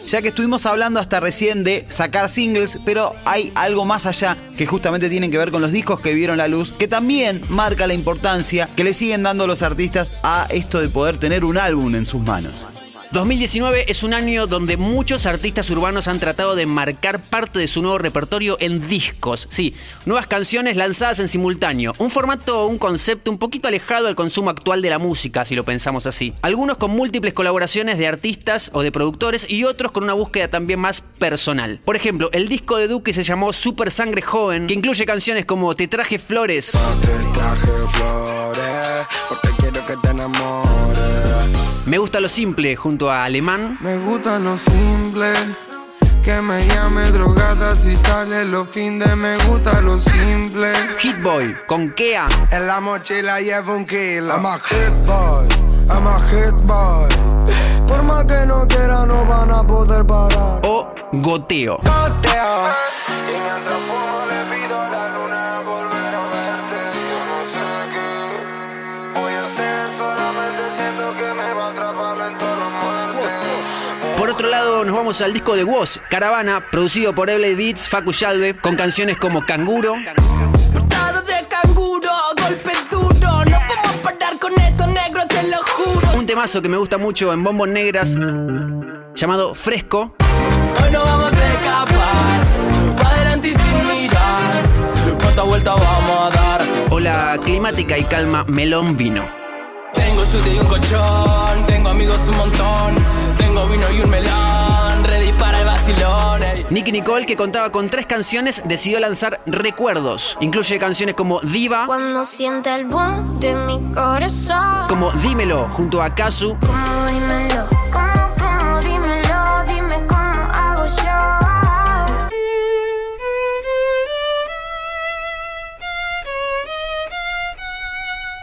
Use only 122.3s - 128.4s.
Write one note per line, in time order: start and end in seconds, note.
122.30 123.17 A4
123.18 123.62 B4
123.62 124.05 C5
124.05 124.47 D5
124.47 125.78 E5
125.80 126.24 F5
126.24 126.66 C#5
126.66 127.09 D#5
127.10 127.54 F5
127.57 128.42 F#5